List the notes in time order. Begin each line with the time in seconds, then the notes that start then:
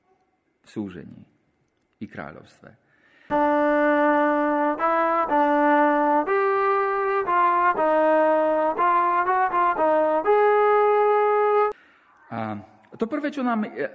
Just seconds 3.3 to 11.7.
3.30 D4
4.78 E4
5.29 D4
6.26 G4
7.25 F4
7.76 D#4
8.77 F4
9.25 F#4
9.51 F4
9.77 D#4
10.24 G#4